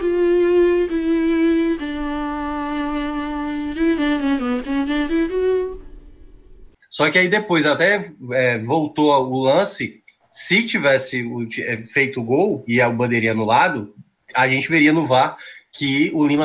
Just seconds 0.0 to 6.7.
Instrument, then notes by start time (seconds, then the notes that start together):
viola
0.00 F4
0.89 E4
1.79 D4
3.76 E4
3.97 D4
4.20 C#4
4.39 B3
4.65 C#4
4.87 D4
5.09 E4
5.29 F#4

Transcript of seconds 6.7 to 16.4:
Só que aí depois até é, voltou o lance. Se tivesse é, feito o gol e o Bandeirinha no lado, a gente veria no VAR que o Lima